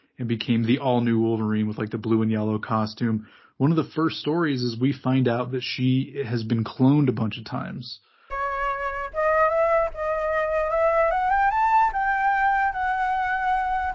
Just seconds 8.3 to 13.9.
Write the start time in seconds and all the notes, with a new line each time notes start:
8.30 C#5
9.13 D#5
9.49 E5
9.94 D#5
10.70 E5
11.10 F#5
11.30 G5
11.50 A5
11.93 G5
12.72 F#5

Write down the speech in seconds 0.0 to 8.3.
and became the all new Wolverine with like the blue and yellow costume. One of the first stories is we find out that she has been cloned a bunch of times.